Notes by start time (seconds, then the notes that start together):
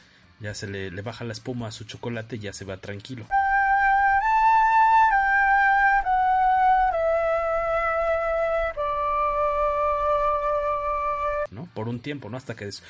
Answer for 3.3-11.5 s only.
3.30 G5
4.20 A5
5.11 G5
6.03 F#5
6.91 E5
8.75 D5